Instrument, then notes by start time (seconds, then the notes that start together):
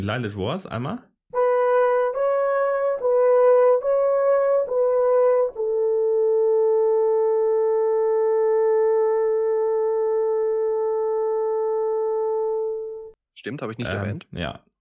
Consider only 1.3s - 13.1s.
horn
1.33 B4
2.14 C#5
3.01 B4
3.81 C#5
4.67 B4
5.55 A4